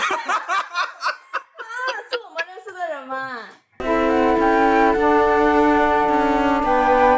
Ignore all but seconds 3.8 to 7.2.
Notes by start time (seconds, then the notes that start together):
3.80 C4 E4 A4 E5
4.09 F#5
4.38 C#4 G5
4.92 D4 F#5
6.08 C#4
6.63 B3 B4 G5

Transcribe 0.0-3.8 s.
啊，是我们认识的人吗？